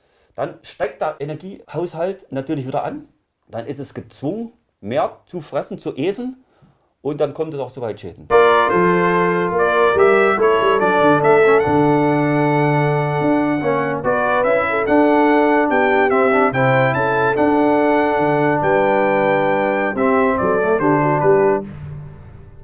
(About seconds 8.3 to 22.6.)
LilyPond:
<<
  \new Staff \with { instrumentName = "trumpet" } { \time 4/4 \tempo 4 = 144 d''4 c''2 d''4 | e''4 cis''4 d''4 e''4 | fis''1~ | fis''4.~ fis''16 d''4 e''4 fis''16~ |
fis''4.~ fis''16 g''4 e''4 g''16~ | g''8. a''4 fis''2~ fis''16~ | fis''8. g''2.~ g''16 | e''4 d''4 c''4 b'4 | }
  \new Staff \with { instrumentName = "horn" } { \time 4/4 ais'4 a'2 ais'4~ | ais'4 a'2.~ | a'1~ | a'8. cis''4 b'4. a'8.~ |
a'4.~ a'16 g'2 c''16~ | c''8. a'2.~ a'16~ | a'8. b'2.~ b'16 | g'4 a'4 g'8 fis'8 g'4 | }
  \new Staff \with { instrumentName = "trombone" } { \time 4/4 f'1 | g'4 e'4 d'4. cis'8 | d'1~ | d'8. cis'4 fis'4 e'4 d'16~ |
d'2~ d'8. c'8 d'8 e'16~ | e'4.~ e'16 d'2~ d'16~ | d'1 | c'4. a8 d'2 | }
  \new Staff \with { instrumentName = "tuba" } { \time 4/4 ais4 f2 ais4 | g4 a8 g8 fis8 d8 a4 | d2.~ d8. d'16~ | d'8. ais4 b4 cis'4 d'16~ |
d'4.~ d'16 b4 c'4 c16~ | c8. cis'4 d'2 d16~ | d8. g2.~ g16 | c'4 fis4 d4 g4 | }
>>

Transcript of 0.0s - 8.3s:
dann steigt der Energiehaushalt natürlich wieder an. Dann ist es gezwungen, mehr zu fressen, zu essen und dann kommt es auch zu Waldschäden.